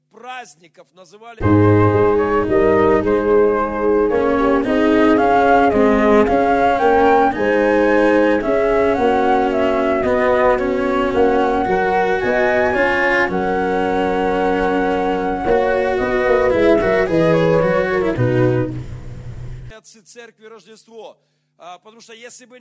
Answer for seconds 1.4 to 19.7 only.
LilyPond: <<
  \new Staff \with { instrumentName = "flute" } { \time 4/4 \tempo 4 = 111 c''4. cis''8 dis''4 c''4~ | c''4 cis''4 dis''4 f''4 | dis''4 f''4 g''4 gis''4~ | gis''4 e''4 fis''4 e''4 |
dis''4 cis''4 fis''2 | gis''2 fis''2~ | fis''2. dis''4 | e''4 dis''8 cis''4. b'4 | }
  \new Staff \with { instrumentName = "horn" } { \time 4/4 gis'2 ais'4 gis'4~ | gis'4. g'8 gis'2~ | gis'2 ais'4 c''4~ | c''4 gis'4 fis'2~ |
fis'2. ais'4 | dis''4 cis''4 ais'2~ | ais'2 cis''4 b'4~ | b'8 ais'8 b'4. ais'8 fis'4 | }
  \new Staff \with { instrumentName = "cello" } { \time 4/4 dis'1~ | dis'4 cis'4 dis'4 cis'4 | gis4 cis'2 dis'4~ | dis'4 cis'2. |
b4 cis'2 fis'4~ | fis'4 f'4 cis'2~ | cis'2 fis'2 | e'8 fis'8 gis'4 fis'8. e'16 dis'4 | }
  \new Staff \with { instrumentName = "tuba" } { \time 4/4 gis,4 gis4 g4 gis4~ | gis4 ais4 c'4 cis'4 | c'4 cis'4 ais4 gis4~ | gis4 cis'4 ais2 |
b2 ais4 fis4 | b4 cis'4 fis2~ | fis2 ais4 b8 ais8 | gis8 fis8 e4 fis4 b,4 | }
>>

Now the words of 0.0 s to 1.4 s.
праздников называли